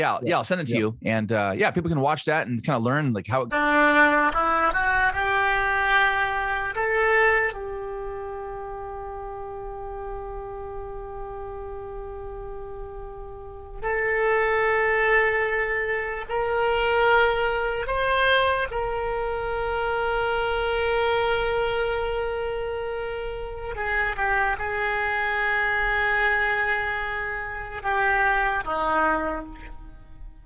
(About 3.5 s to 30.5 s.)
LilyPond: \new Staff \with { instrumentName = "oboe" } { \time 4/4 \tempo 4 = 74 d'4 e'8 fis'8 g'2 | a'4 g'2.~ | g'1~ | g'8. a'2. ais'16~ |
ais'4.~ ais'16 c''4 ais'4~ ais'16~ | ais'1~ | ais'4 gis'8 g'8 gis'2~ | gis'2 g'4 dis'4 | }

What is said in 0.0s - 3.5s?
Yeah, yeah, I'll send it to yeah. you, and uh, yeah, people can watch that and kind of learn like how it